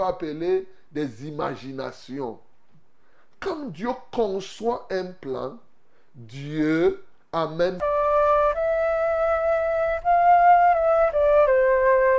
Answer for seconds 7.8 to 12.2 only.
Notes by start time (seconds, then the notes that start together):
7.80 D5
8.54 E5
10.03 F5
10.74 E5
11.12 D5
11.46 C5